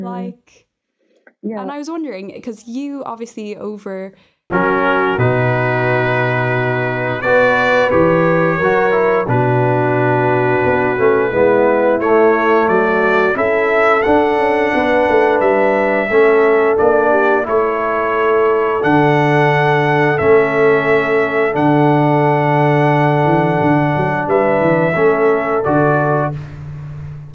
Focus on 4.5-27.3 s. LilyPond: <<
  \new Staff \with { instrumentName = "trumpet" } { \time 4/4 \tempo 4 = 88 ais'4 b'2. | d''4 cis''2 b'4~ | b'2. cis''4 | d''4 e''4 fis''2 |
e''2 d''4 cis''4~ | cis''4 fis''2 e''4~ | e''4 fis''2.~ | fis''4 e''2 d''4 | }
  \new Staff \with { instrumentName = "horn" } { \time 4/4 fis'1 | b'2 ais'4 fis'4~ | fis'2 e'2 | fis'4 a'2 b'4~ |
b'4 a'4. g'8 a'4~ | a'1~ | a'1~ | a'4 b'4 a'2 | }
  \new Staff \with { instrumentName = "trombone" } { \time 4/4 cis'4 dis'2. | fis'4 g'4 fis'8 e'8 d'4~ | d'4. cis'8 b4 a4~ | a4 e'4 d'2~ |
d'4 cis'4 d'4 e'4~ | e'4 d'2 cis'4~ | cis'4 d'2.~ | d'2 cis'4 fis'4 | }
  \new Staff \with { instrumentName = "tuba" } { \time 4/4 fis4 b,2. | b4 e4 fis4 b,4~ | b,4 b8 a8 gis4 a4 | fis4 cis'4 d'8 cis'8 b8 a8 |
g4 a4 ais4 a4~ | a4 d2 a4~ | a4 d2~ d8 e8 | d8 fis8 g8 e8 a4 d4 | }
>>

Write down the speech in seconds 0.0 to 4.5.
Like, yeah. And I was wondering, because you obviously, over